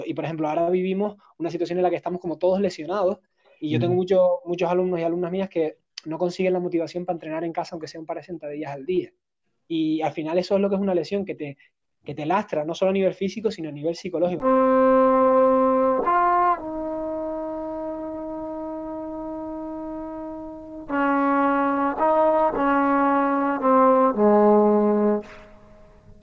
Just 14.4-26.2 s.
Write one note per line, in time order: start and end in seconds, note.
14.40 16.02 C4
16.05 16.58 F4
16.58 20.88 D#4
20.88 21.96 C#4
21.98 22.53 D#4
22.55 23.60 C#4
23.60 24.14 C4
24.14 25.22 G#3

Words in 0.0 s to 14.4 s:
Y por ejemplo, ahora vivimos una situación en la que estamos como todos lesionados, y yo tengo muchos muchos alumnos y alumnas mías que no consiguen la motivación para entrenar en casa, aunque sea un par de sentadillas al día. Y al final eso es lo que es una lesión que te, que te lastra, no solo a nivel físico, sino a nivel psicológico.